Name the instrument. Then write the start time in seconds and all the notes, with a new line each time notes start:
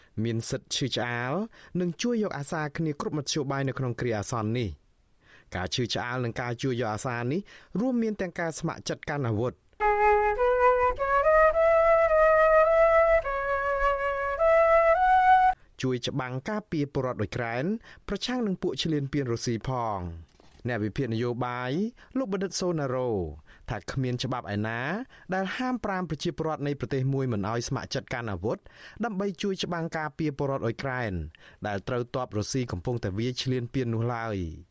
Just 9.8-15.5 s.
flute
9.80 G#4
10.36 B4
10.97 C#5
11.23 D#5
11.52 E5
12.08 D#5
12.64 E5
13.23 C#5
14.38 E5
14.94 F#5